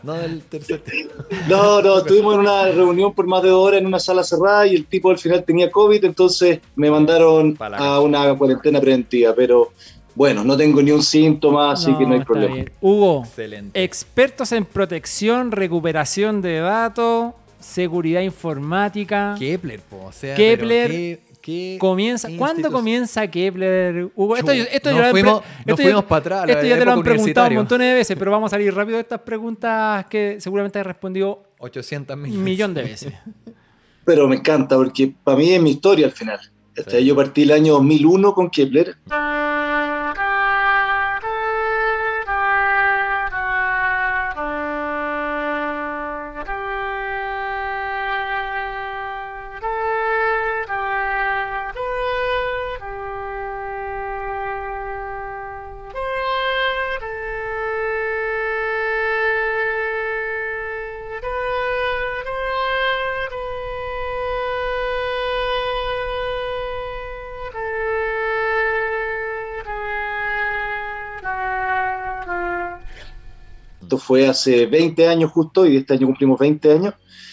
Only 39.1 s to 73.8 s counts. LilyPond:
\new Staff \with { instrumentName = "oboe" } { \time 4/4 \tempo 4 = 57 d'4 g'4 a'4 g'4 | fis'4 d'2 g'4~ | g'2 a'4 g'4 | b'4 g'2. |
c''4 a'2.~ | a'4 b'4 c''4 b'4~ | b'2. a'4~ | a'4 gis'4. fis'4 f'8 | }